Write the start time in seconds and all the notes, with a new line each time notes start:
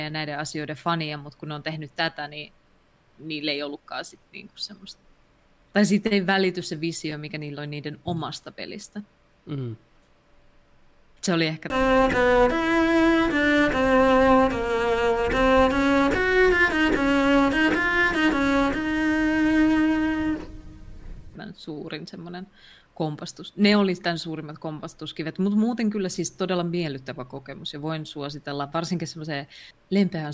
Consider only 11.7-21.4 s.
11.70 C4
12.12 B3
12.50 E4
13.31 D4
13.72 C4
14.50 A#3
15.32 C4
15.70 C#4
16.14 F#4
16.52 F4
16.71 D#4
16.95 C#4
17.52 D#4
17.74 F4
18.14 D#4
18.32 C#4
18.73 D#4